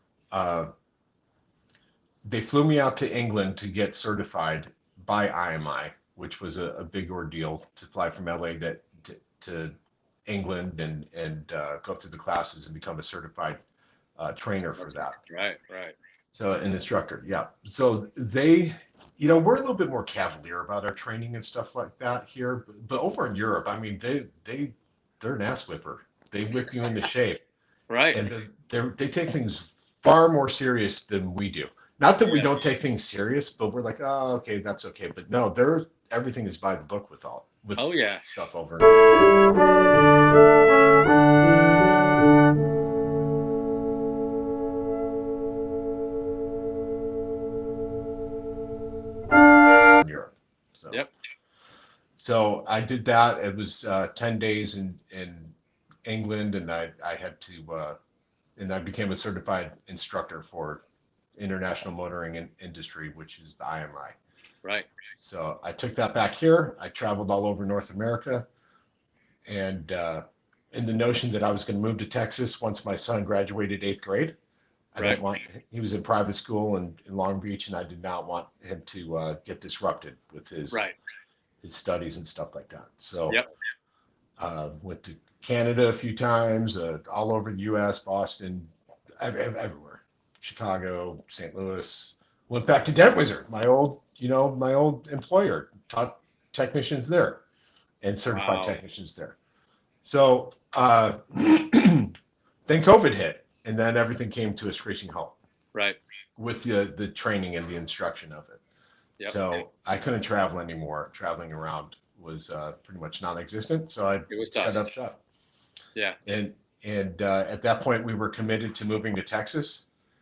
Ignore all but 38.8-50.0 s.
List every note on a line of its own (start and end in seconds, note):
38.80 39.17 A3
38.80 39.54 E4
38.80 49.66 A4
38.80 39.53 C#5
39.19 39.55 G3
39.55 39.92 F#3
39.55 40.67 D4
39.55 40.33 D5
39.93 40.30 D3
40.31 41.05 A3
40.31 41.04 E5
40.67 41.05 C#4
41.04 41.42 D3
41.04 42.54 D4
41.04 42.54 F#5
41.42 41.78 E3
41.78 42.16 F#3
42.18 42.55 D3
42.54 49.30 A3
42.54 49.29 C#4
42.54 49.29 E5
49.30 50.02 D4
49.30 50.02 F5
49.66 50.02 A#4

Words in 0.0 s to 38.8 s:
uh, they flew me out to England to get certified by IMI, which was a, a big ordeal to fly from LA to, to, to England and and uh, go through the classes and become a certified uh, trainer for that. Right, right. So an instructor, yeah. So they you know, we're a little bit more cavalier about our training and stuff like that here, but, but over in Europe, I mean, they they they're an ass whipper. They whip you into shape, right? And they they take things far more serious than we do. Not that yeah. we don't take things serious, but we're like, oh, okay, that's okay. But no, they're everything is by the book with all with oh yeah stuff over